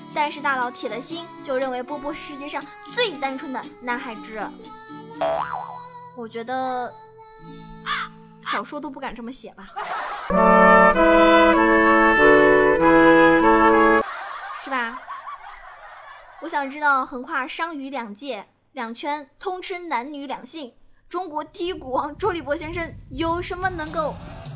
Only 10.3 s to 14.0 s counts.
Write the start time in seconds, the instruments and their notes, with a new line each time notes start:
10.30 bassoon F#3, clarinet A3, flute D5
10.36 oboe A4
10.92 bassoon G#3, clarinet E4, oboe B4, flute E5
11.52 bassoon A3, oboe A4, flute C#5
12.15 bassoon D3, clarinet F#4, flute B4
12.76 bassoon E3, clarinet E4, oboe G#4
13.40 bassoon A3, oboe A4, flute C#5
13.71 oboe G#4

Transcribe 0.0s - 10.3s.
但是大佬铁了心，就认为波波是世界上最单纯的男孩子。我觉得小说都不敢这么写吧，